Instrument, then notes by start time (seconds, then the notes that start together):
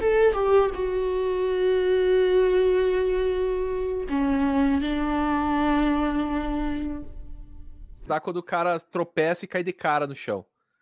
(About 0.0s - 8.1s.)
viola
0.00 A4
0.33 G4
0.74 F#4
4.08 C#4
4.81 D4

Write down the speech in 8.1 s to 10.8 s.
dá quando o cara tropeça e cai de cara no chão.